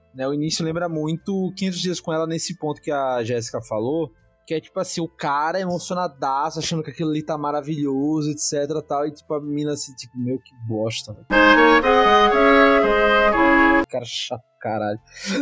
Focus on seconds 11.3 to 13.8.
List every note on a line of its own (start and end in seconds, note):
11.30 11.54 G#3
11.30 11.80 D#4
11.30 11.56 C5
11.30 11.81 G#5
11.54 11.80 A#3
11.54 11.81 C#5
11.81 12.04 C4
11.81 13.34 G#4
11.81 12.30 D#5
11.81 12.33 F#5
12.04 12.30 G#3
12.30 12.83 C#4
12.30 12.81 C#5
12.30 12.84 E5
12.82 13.34 G#3
12.82 13.31 C5
12.82 13.32 D#5
13.31 13.84 C#3
13.31 13.84 E4
13.31 13.82 G#4
13.31 13.82 C#5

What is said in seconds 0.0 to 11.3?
Né? O início lembra muito 500 dias com ela nesse ponto que a Jéssica falou, que é tipo assim, o cara é emocionadaço, achando que aquilo ali tá maravilhoso, etc tal. E tipo, a mina assim, tipo, meu, que bosta, né?